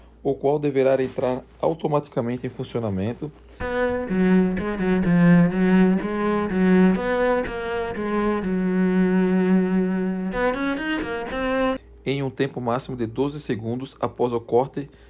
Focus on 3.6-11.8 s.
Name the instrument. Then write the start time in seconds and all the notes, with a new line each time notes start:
cello
3.60 B3
4.09 F#3
4.58 G#3
4.78 F#3
5.05 F3
5.50 F#3
6.01 G#3
6.50 F#3
6.95 B3
7.46 A#3
7.95 G#3
8.42 F#3
10.32 B3
10.53 C#4
10.77 D#4
11.01 A#3
11.31 C4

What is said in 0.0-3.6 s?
o qual deverá entrar automaticamente em funcionamento